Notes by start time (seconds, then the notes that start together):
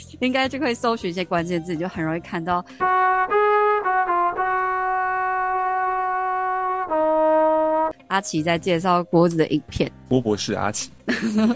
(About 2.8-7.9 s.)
2.80 F#4
3.30 G#4
3.83 F#4
4.07 F4
4.36 F#4
6.89 D#4